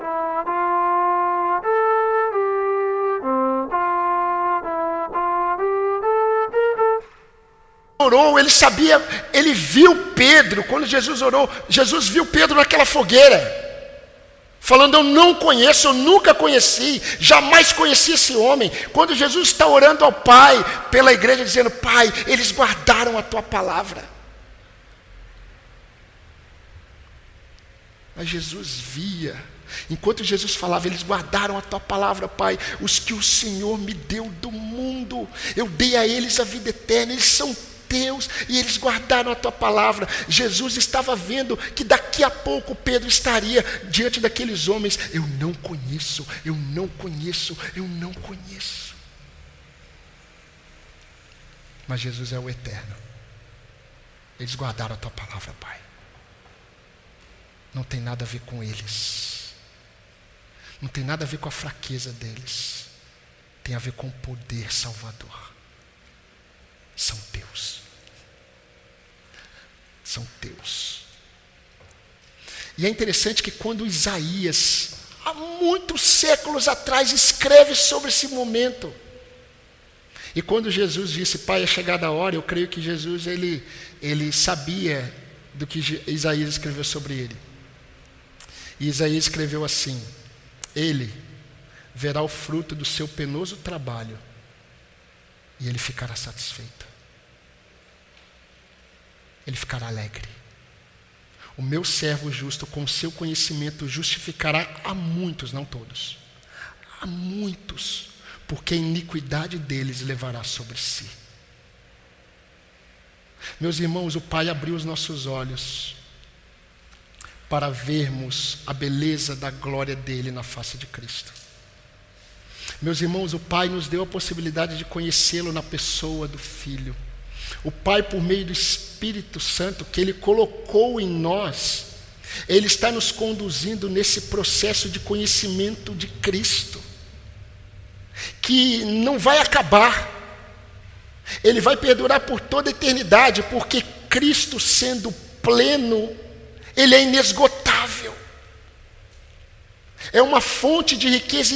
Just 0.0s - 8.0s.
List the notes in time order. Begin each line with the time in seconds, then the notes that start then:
0.00 E4
0.46 F4
1.63 A4
2.31 G4
3.21 C4
3.71 F4
4.63 E4
5.14 F4
5.58 G4
6.02 A4
6.52 A#4
6.77 A4